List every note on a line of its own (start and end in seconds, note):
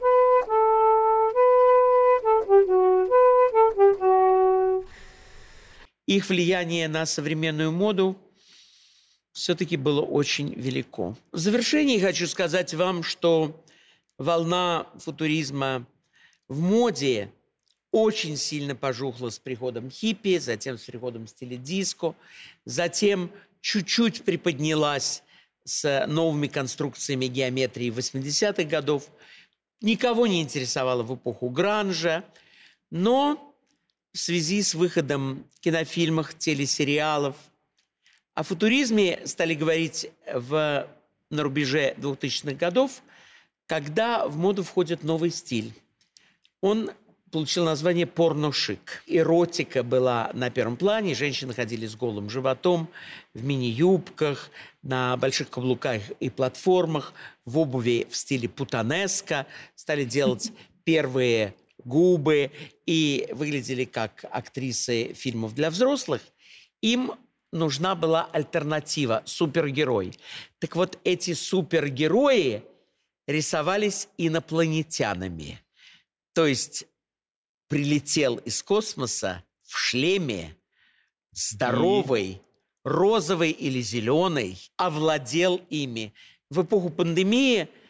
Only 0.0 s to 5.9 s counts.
0.00 0.44 B4
0.46 1.33 A4
1.33 2.21 B4
2.21 2.43 A4
2.45 2.64 G4
2.64 3.08 F#4
3.08 3.51 B4
3.51 3.73 A4
3.73 3.95 G4
3.97 4.85 F#4